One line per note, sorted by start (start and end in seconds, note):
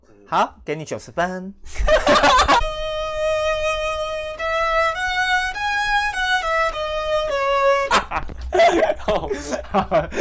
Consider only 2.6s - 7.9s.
2.60 4.36 D#5
4.38 4.94 E5
4.94 5.53 F#5
5.54 6.13 G#5
6.13 6.42 F#5
6.42 6.71 E5
6.72 7.29 D#5
7.29 7.88 C#5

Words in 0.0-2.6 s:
好，给你九十分。